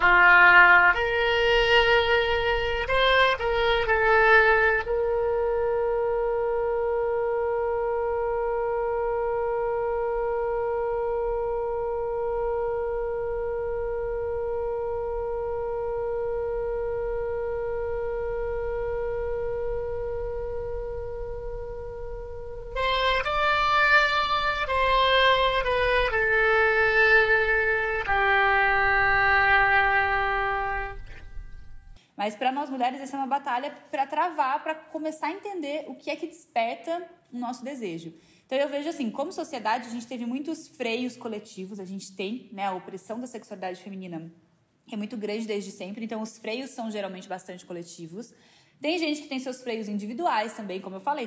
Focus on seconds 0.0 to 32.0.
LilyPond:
\new Staff \with { instrumentName = "oboe" } { \time 4/4 \tempo 4 = 62 f'4 ais'2 c''8 ais'8 | a'4 ais'2.~ | ais'1~ | ais'1~ |
ais'1~ | ais'2.~ ais'8 c''8 | d''4. c''4 b'8 a'4~ | a'4 g'2. | }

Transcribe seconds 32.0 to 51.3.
Mas para nós mulheres, essa é uma batalha para travar, para começar a entender o que é que desperta o nosso desejo. Então eu vejo assim, como sociedade, a gente teve muitos freios coletivos, a gente tem, né, a opressão da sexualidade feminina é muito grande desde sempre, então os freios são geralmente bastante coletivos. Tem gente que tem seus freios individuais também, como eu falei.